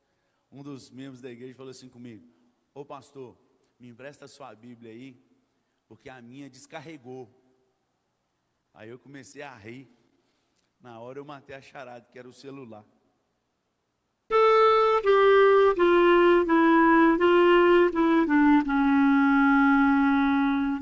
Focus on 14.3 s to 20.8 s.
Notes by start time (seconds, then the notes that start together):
14.30 A4
15.03 G4
15.76 F4
16.45 E4
17.18 F4
17.92 E4
18.26 D4
18.65 C#4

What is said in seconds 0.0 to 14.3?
um dos membros da igreja falou assim comigo: Ô pastor, me empresta a sua Bíblia aí, porque a minha descarregou. Aí eu comecei a rir. Na hora eu matei a charada, que era o celular.